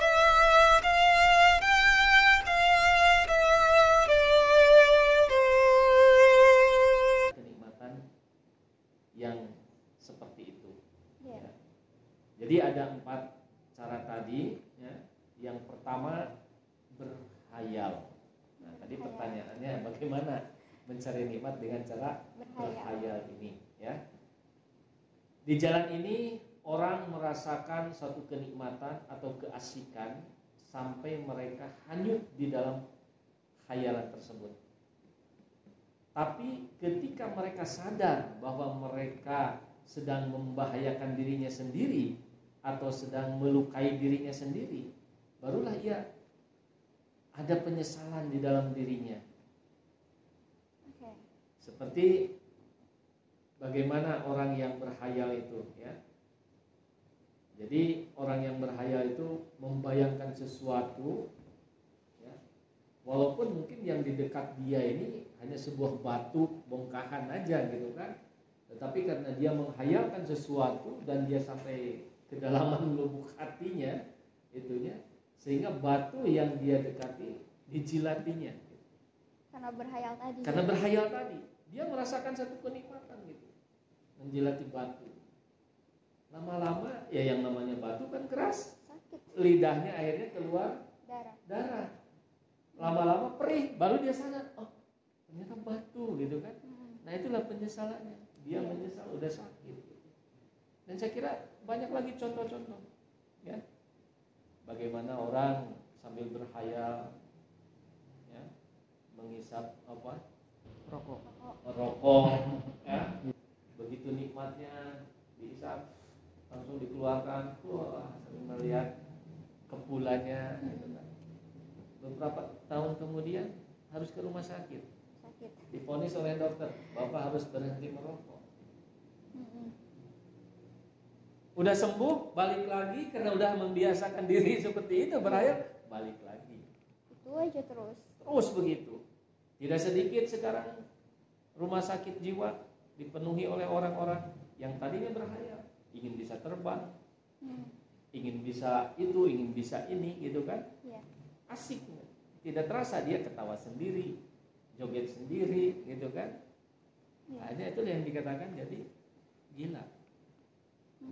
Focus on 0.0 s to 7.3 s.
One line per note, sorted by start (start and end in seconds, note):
0.00 0.81 E5
0.83 1.61 F5
1.61 2.42 G5
2.46 3.27 F5
3.27 4.08 E5
4.08 5.29 D5
5.29 7.31 C5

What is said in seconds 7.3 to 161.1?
kenikmatan yang seperti itu. Iya. Ya. Jadi ada empat cara tadi. Ya. Yang pertama berhayal. Nah, tadi pertanyaannya bagaimana mencari nikmat dengan cara Berhayal. berhayal ini, ya. Di jalan ini orang merasakan suatu kenikmatan atau keasikan sampai mereka hanyut di dalam khayalan tersebut. Tapi ketika mereka sadar bahwa mereka sedang membahayakan dirinya sendiri atau sedang melukai dirinya sendiri, barulah ia ada penyesalan di dalam dirinya. Seperti bagaimana orang yang berhayal itu ya. Jadi orang yang berhayal itu membayangkan sesuatu ya. Walaupun mungkin yang di dekat dia ini hanya sebuah batu bongkahan aja gitu kan. Tetapi karena dia menghayalkan sesuatu dan dia sampai kedalaman lubuk hatinya itunya. Sehingga batu yang dia dekati dijilatinya. Karena berhayal tadi. karena berhayal tadi. Dia merasakan satu kenikmatan gitu. Menjilati batu. Lama-lama ya yang namanya batu kan keras. Sakit. Lidahnya akhirnya keluar darah. darah. Lama-lama perih baru dia sadar oh ternyata batu gitu kan. Hmm. nah itulah penyesalannya. Dia menyesal udah sakit. gitu. Dan saya kira banyak lagi contoh-contoh ya bagaimana orang sambil berhayal ya mengisap apa Rokok. Rokok ya begitu nikmatnya diisap langsung dikeluarkan wah sambil melihat kepulannya gitu kan beberapa tahun kemudian harus ke rumah sakit sakit. difonis oleh dokter bapak harus berhenti merokok. Udah sembuh balik lagi karena udah membiasakan diri seperti itu berhayal balik lagi Itu aja terus. terus begitu tidak sedikit sekarang rumah sakit jiwa dipenuhi oleh orang-orang yang tadinya berhayal ingin bisa terbang Hmm. ingin bisa itu ingin bisa ini gitu kan Iya. asik tidak terasa dia ketawa sendiri joget sendiri gitu kan Iya. hanya itu yang dikatakan jadi gila Hmm.